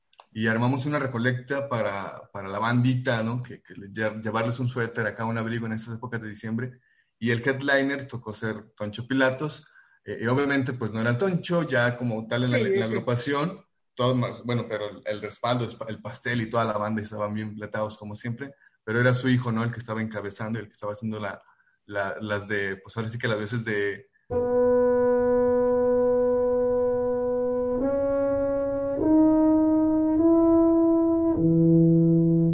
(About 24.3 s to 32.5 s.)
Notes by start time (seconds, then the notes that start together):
24.31 B3
27.80 C#4
29.01 D#4
30.17 E4
31.36 E3